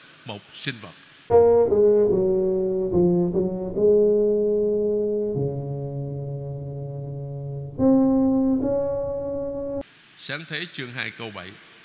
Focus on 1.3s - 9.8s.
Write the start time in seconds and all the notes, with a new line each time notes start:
1.30 A#3
1.69 G#3
2.11 F#3
2.92 F3
3.33 F#3
3.75 G#3
5.35 C#3
7.78 C4
8.61 C#4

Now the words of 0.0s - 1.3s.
một sinh vật.